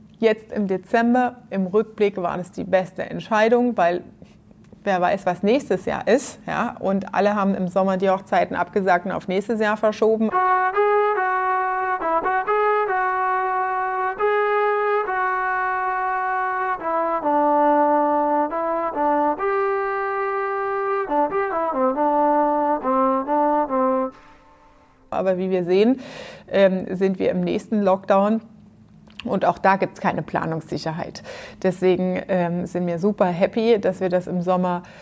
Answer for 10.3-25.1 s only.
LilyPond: \new Staff \with { instrumentName = "trombone" } { \time 4/4 \tempo 4 = 139 fis'4 gis'4 fis'2 | e'8 fis'8 gis'4 fis'2~ | fis'4 gis'2 fis'4~ | fis'2. e'4 |
d'2. e'4 | d'4 g'2.~ | g'4 d'8 g'8 e'8 c'8 d'4~ | d'4 c'4 d'4 c'4 | }